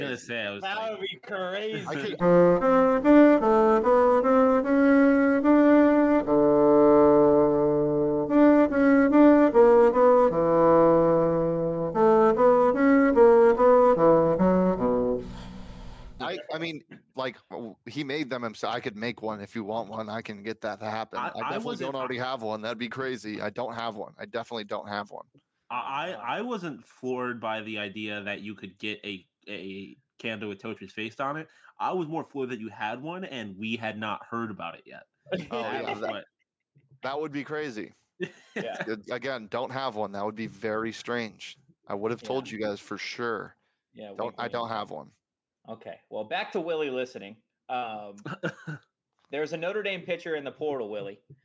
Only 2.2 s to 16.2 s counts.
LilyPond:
\new Staff \with { instrumentName = "bassoon" } { \time 4/4 \tempo 4 = 148 f4 c'4 d'4 a4 | b4 c'4 cis'2 | d'2 d2~ | d2. d'4 |
cis'4 d'4 ais4 b4 | e1 | a4 b4 cis'4 ais4 | b4 e4 fis4 b,4 | }